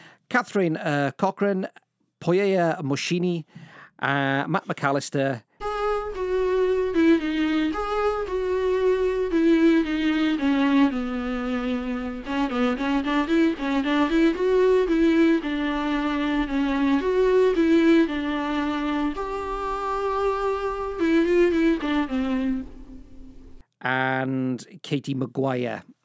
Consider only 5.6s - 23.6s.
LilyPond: \new Staff \with { instrumentName = "viola" } { \time 4/4 \tempo 4 = 113 gis'4 fis'4. e'8 dis'4 | gis'4 fis'2 e'4 | dis'4 cis'4 b2~ | b8 cis'8 b8 cis'8 d'8 e'8 cis'8 d'8 |
e'8 fis'4 e'4 d'4.~ | d'8 cis'4 fis'4 e'4 d'8~ | d'4. g'2~ g'8~ | g'4 e'8 f'8 e'8 d'8 c'4 | }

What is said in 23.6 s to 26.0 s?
and Katie Maguire.